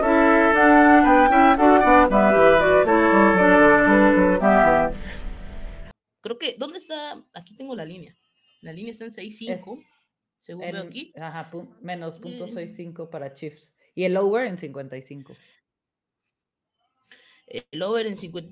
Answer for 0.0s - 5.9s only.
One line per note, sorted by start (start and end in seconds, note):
0.00 0.51 C#4
0.00 0.53 E4
0.00 1.02 A4
0.00 0.53 E5
0.53 1.04 D4
0.53 1.29 D4
0.53 1.04 F#5
1.02 1.29 B3
1.02 1.28 B4
1.02 1.55 G5
1.29 1.54 C#4
1.29 1.55 E4
1.29 1.56 E5
1.56 1.83 D4
1.56 1.82 F#4
1.56 1.79 A4
1.56 2.07 F#5
1.79 2.09 B3
1.79 2.07 D4
1.79 2.05 D5
2.09 2.35 G3
2.09 2.31 B3
2.09 2.85 B4
2.09 2.60 E5
2.31 2.84 E3
2.31 2.56 G4
2.59 2.85 F#4
2.59 2.85 D5
2.84 3.09 A3
2.84 3.37 E4
2.84 4.39 A4
2.84 3.37 C#5
3.11 3.33 G3
3.33 3.58 F#3
3.33 4.39 D4
3.33 3.88 D5
3.58 3.84 D3
3.86 4.11 G3
3.86 4.40 B4
4.16 4.40 F#3
4.39 4.62 G3
4.39 4.90 B3
4.39 4.91 G4
4.39 4.91 E5
4.62 4.88 E3